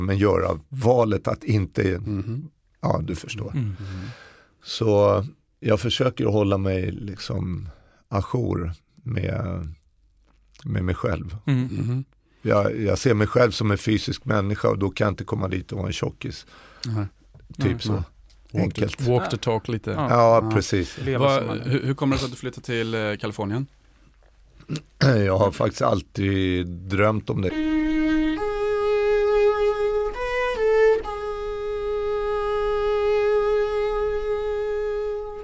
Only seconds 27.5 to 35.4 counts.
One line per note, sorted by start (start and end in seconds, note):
27.50 28.36 D#4
28.36 30.13 G#4
30.14 30.56 B4
30.56 31.00 A4
31.04 35.44 G#4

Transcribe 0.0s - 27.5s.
Men göra valet att inte, Mhm. ja du förstår. Mm. Så jag försöker hålla mig liksom ajour med, med mig själv. Mm. Mhm. Jag, jag ser mig själv som en fysisk människa och då kan jag inte komma dit och vara en tjockis. Typ Mm. så. Walk, Enkelt. the, walk the talk lite. Ja. Ja, Ja. precis. Man hur, hur kommer det sig att du flyttade till eh, Kalifornien? Jag har faktiskt alltid drömt om det.